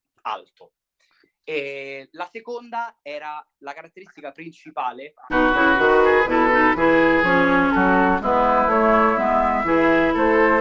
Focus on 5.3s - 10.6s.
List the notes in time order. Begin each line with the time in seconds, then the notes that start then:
5.30 B2 D#4 F#4 B4
5.54 C#3 E4
5.75 D#3 F#4
6.04 G#4
6.25 B2 E4 A4
6.51 D#4
6.75 E3 E4 G#4
7.22 F3 C#4 C#5
7.71 F#3 F#4 A4
8.20 G#3 B3 E4 B4
8.66 A3 C#5
9.16 G#3 B3 E5
9.64 E3 E4 G#4
10.13 A3 A4 C5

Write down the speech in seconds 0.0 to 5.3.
alto. E la seconda era la caratteristica principale